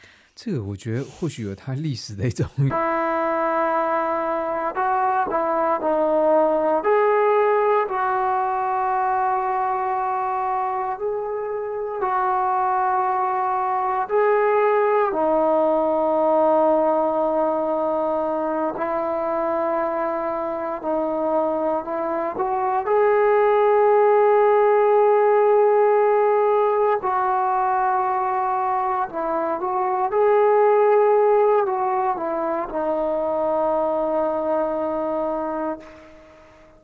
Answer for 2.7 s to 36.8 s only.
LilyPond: \new Staff \with { instrumentName = "trombone" } { \time 4/4 \tempo 4 = 58 e'2 fis'8 e'8 dis'4 | gis'4 fis'2. | gis'4 fis'2 gis'4 | dis'2.~ dis'8 e'8~ |
e'4. dis'4 e'8 fis'8 gis'8~ | gis'2.~ gis'8 fis'8~ | fis'4. e'8 fis'8 gis'4. | fis'8 e'8 dis'2. | }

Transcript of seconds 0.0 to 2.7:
这个我觉得或许有它历史的一种